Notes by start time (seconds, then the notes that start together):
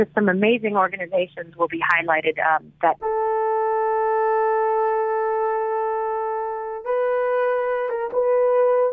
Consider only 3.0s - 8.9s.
3.01 A4
6.84 B4
7.89 A#4
8.12 B4